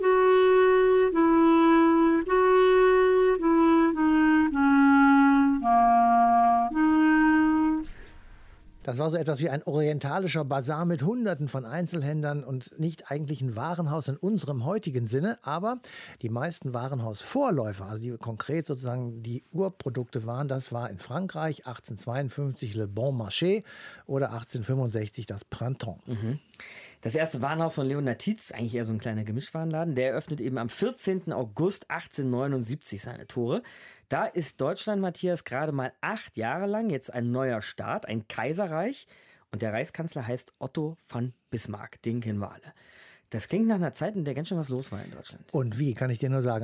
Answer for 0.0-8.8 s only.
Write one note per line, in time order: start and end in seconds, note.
0.00 1.11 F#4
1.11 2.22 E4
2.26 3.37 F#4
3.38 3.92 E4
3.92 4.48 D#4
4.51 5.60 C#4
5.60 6.70 A#3
6.70 7.81 D#4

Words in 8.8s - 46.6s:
Das war so etwas wie ein orientalischer Bazar mit Hunderten von Einzelhändlern und nicht eigentlich ein Warenhaus in unserem heutigen Sinne, aber die meisten Warenhaus Vorläufer, also die konkret sozusagen die Urprodukte waren, das war in Frankreich 1852 Le Bon Marché oder 1865 das Printemps. Mhm. Das erste Warenhaus von Leonard Tietz, eigentlich eher so ein kleiner Gemischwarenladen, der eröffnet eben am 14. August 1879 seine Tore. Da ist Deutschland, Matthias, gerade mal acht Jahre lang jetzt ein neuer Staat, ein Kaiserreich. Und der Reichskanzler heißt Otto von Bismarck, den kennen wir alle. Das klingt nach einer Zeit, in der ganz schön was los war in Deutschland. Und wie, kann ich dir nur sagen.